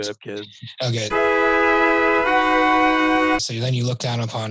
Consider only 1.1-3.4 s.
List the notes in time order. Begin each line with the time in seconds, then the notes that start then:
1.10 E4 G#4 B4 E5
2.24 D#4 F#4 F#5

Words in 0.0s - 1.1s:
have kids. Okay,